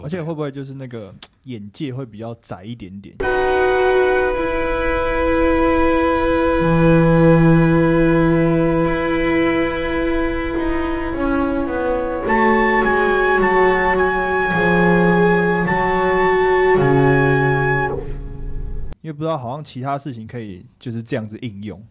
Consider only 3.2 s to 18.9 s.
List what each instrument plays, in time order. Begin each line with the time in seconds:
3.20 double bass D#4, viola F#4 B4, trumpet F#5
4.32 double bass E4, viola E4, trumpet G#5
6.59 double bass E3
8.85 double bass E4
10.57 double bass D#4
11.13 double bass C#4, viola C#5
11.67 double bass B3
12.25 double bass A3, viola F#4, trumpet A5
12.83 double bass G#3, trumpet G#5
13.39 double bass F#3, trumpet A5
13.97 trumpet G#5
14.53 double bass F3, viola G#4
15.66 double bass F#3, viola F#4, trumpet A5
16.77 double bass C#3, trumpet G#5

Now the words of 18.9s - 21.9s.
因为不知道好像其他事情可以就是这样子应用。